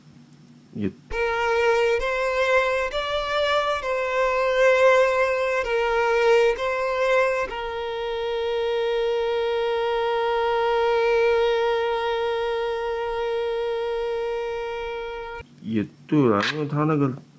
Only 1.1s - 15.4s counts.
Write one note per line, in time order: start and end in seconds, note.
1.11 1.99 A#4
1.99 2.90 C5
2.91 3.81 D5
3.81 5.63 C5
5.64 6.55 A#4
6.57 7.48 C5
7.49 15.41 A#4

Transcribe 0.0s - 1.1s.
也